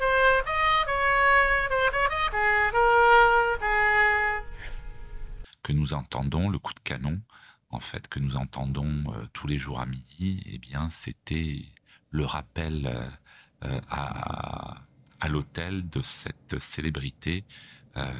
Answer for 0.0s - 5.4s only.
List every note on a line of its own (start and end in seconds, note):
0.00 0.42 C5
0.46 0.86 D#5
0.86 1.70 C#5
1.70 1.91 C5
1.92 2.09 C#5
2.09 2.30 D#5
2.32 2.73 G#4
2.73 3.56 A#4
3.61 4.45 G#4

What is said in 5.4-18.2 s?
que nous entendons, le coup de canon, en fait, que nous entendons euh, tous les jours à midi, eh bien, c'était le rappel à, à l'hôtel de cette célébrité